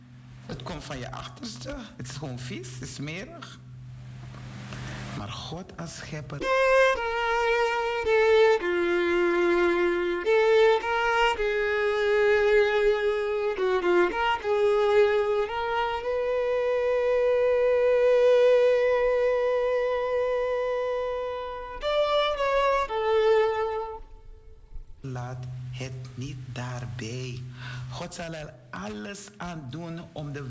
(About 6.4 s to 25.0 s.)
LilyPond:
\new Staff \with { instrumentName = "violin" } { \time 4/4 \tempo 4 = 109 c''4 ais'2 a'4 | f'2. a'4 | ais'4 gis'2.~ | gis'4 fis'8 f'8 ais'8 gis'4.~ |
gis'8 ais'4 b'2~ b'8~ | b'1~ | b'1 | d''4 cis''4 a'2 | }